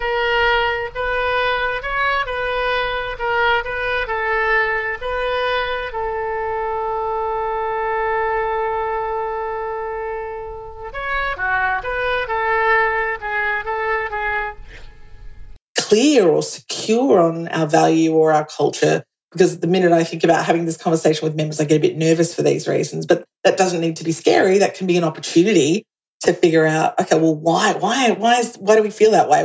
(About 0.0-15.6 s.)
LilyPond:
\new Staff \with { instrumentName = "oboe" } { \time 4/4 \tempo 4 = 132 ais'2 b'2 | cis''4 b'2 ais'4 | b'4 a'2 b'4~ | b'4 a'2.~ |
a'1~ | a'1 | cis''4 fis'4 b'4 a'4~ | a'4 gis'4 a'4 gis'4 | }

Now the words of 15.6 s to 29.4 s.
clear or secure on our value or our culture. Because the minute I think about having this conversation with members, I get a bit nervous for these reasons. But that doesn't need to be scary. That can be an opportunity to figure out, okay, well, why, why, why is, why do we feel that way?